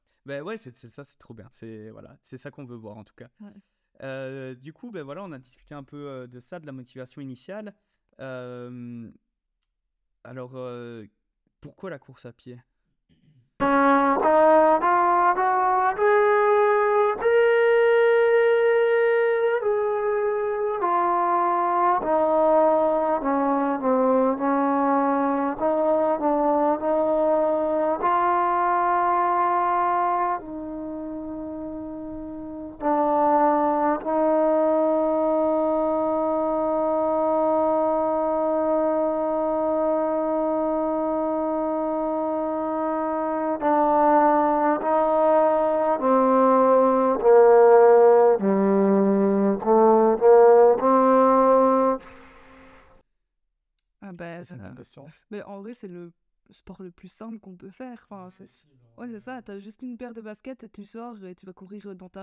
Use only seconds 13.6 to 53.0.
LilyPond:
\new Staff \with { instrumentName = "trombone" } { \time 4/4 \tempo 4 = 50 cis'8 dis'8 f'8 fis'8 gis'4 ais'4~ | ais'4 gis'4 f'4 dis'4 | cis'8 c'8 cis'4 dis'8 d'8 dis'4 | f'2 dis'2 |
d'4 dis'2.~ | dis'1~ | dis'4 d'4 dis'4 c'4 | ais4 g4 a8 ais8 c'4 | }